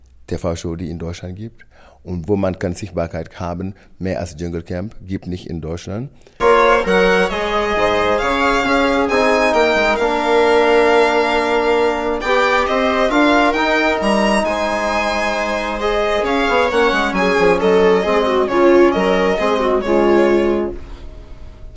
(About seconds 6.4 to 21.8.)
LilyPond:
<<
  \new Staff \with { instrumentName = "violin" } { \time 4/4 \tempo 4 = 134 cis''4 fis''4 dis''2 | f''2 gis''4 g''4 | f''1~ | f''4 g''4 dis''4 f''4 |
g''4 ais''4 gis''2~ | gis''4 dis''4 f''4 fis''4 | gis''4 dis''2 cis''4 | dis''2 cis''2 | }
  \new Staff \with { instrumentName = "viola" } { \time 4/4 ais'8 c''8 cis''2 c''4 | cis''4 gis'2 ais'4~ | ais'1~ | ais'4 d''4 c''4 ais'4~ |
ais'2 c''2~ | c''2 cis''2 | gis'4 a'4 gis'8 fis'8 f'4 | ais'4 gis'8 fis'8 f'2 | }
  \new Staff \with { instrumentName = "trombone" } { \time 4/4 f'4 ais'4 gis'2~ | gis'4 cis'4 dis'2 | d'1~ | d'4 g'2 f'4 |
dis'1~ | dis'4 gis'2 cis'4~ | cis'2 c'4 cis'4~ | cis'4 c'4 gis2 | }
  \new Staff \with { instrumentName = "bassoon" } { \time 4/4 ais4 fis4 gis4 gis,4 | cis4 cis'4 c'4 ais8 gis8 | ais1~ | ais4 b4 c'4 d'4 |
dis'4 g4 gis2~ | gis2 cis'8 b8 ais8 gis8 | fis8 f8 fis4 gis4 cis4 | fis4 gis4 cis2 | }
>>